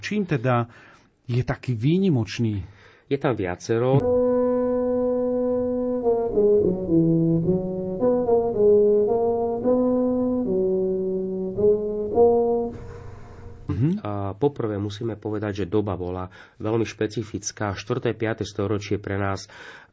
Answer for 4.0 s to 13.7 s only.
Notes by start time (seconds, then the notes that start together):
4.00 B3
6.03 A#3
6.33 G#3
6.63 F#3
6.87 E3
7.45 F#3
7.99 B3
8.25 A#3
8.53 G#3
9.07 A#3
9.63 B3
10.45 F#3
11.56 G#3
12.13 A#3